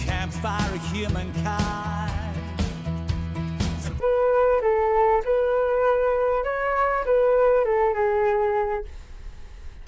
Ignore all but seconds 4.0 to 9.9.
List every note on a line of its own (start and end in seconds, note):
4.00 4.61 B4
4.61 5.22 A4
5.25 6.44 B4
6.44 7.04 C#5
7.05 7.64 B4
7.64 7.93 A4
7.93 8.84 G#4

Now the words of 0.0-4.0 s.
campfire of humankind. So